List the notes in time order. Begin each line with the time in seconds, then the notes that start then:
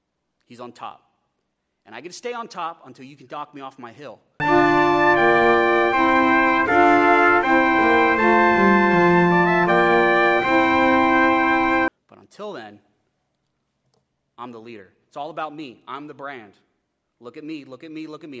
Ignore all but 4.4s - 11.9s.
4.40 D4 F4 A5
4.47 D5
5.15 A#3 G5
5.92 C4 E4 C5
6.66 D4 F4 A4 F5
7.41 C4 E4 C5 G5
7.80 A#3
8.16 A3 F4 A5
8.54 G3
8.92 F3
9.30 D5
9.46 E5
9.66 A#3 D5 G5
10.43 C4 E4 C5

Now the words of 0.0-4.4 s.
He's on top. And I get to stay on top until you can knock me off my hill.